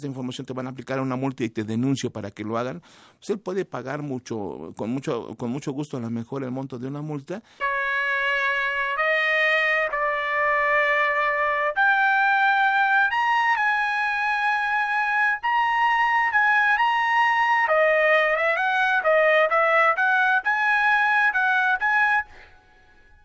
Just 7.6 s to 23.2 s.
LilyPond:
\new Staff \with { instrumentName = "trumpet" } { \time 4/4 \tempo 4 = 131 cis''2. dis''4~ | dis''4 d''2.~ | d''4 g''2. | ais''4 gis''2.~ |
gis''4 ais''2 gis''4 | ais''2 dis''4. e''8 | fis''4 dis''4 e''4 fis''4 | gis''2 fis''4 gis''4 | }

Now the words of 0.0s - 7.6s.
información, te van a aplicar una multa y te denuncio para que lo hagan. Pues él puede pagar mucho, con mucho, con mucho gusto a lo mejor el monto de una multa,